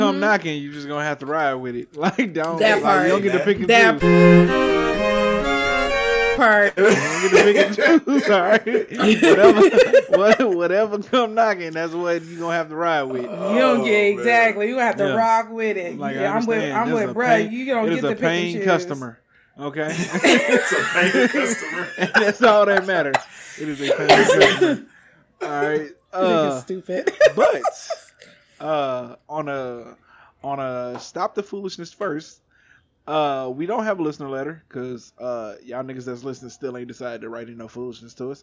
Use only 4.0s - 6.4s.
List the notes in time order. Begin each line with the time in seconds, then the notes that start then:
4.00 F3 F4 G#4 C5
4.47 C4 D#4 G4 D#5
4.70 A#3
4.96 G#3 G#4 C5
5.40 C#4 C#5 F5
5.67 C4
5.89 A#3 A#4 G5